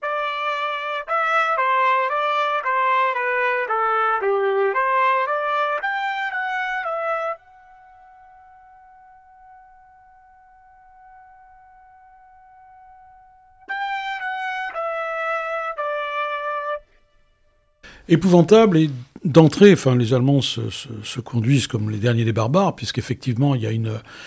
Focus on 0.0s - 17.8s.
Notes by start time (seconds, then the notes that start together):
0.01 D5
1.07 E5
1.57 C5
2.09 D5
2.64 C5
3.14 B4
3.68 A4
4.21 G4
4.74 C5
5.26 D5
5.82 G5
6.31 F#5
6.84 E5
7.37 F#5
13.68 G5
14.20 F#5
14.74 E5
15.77 D5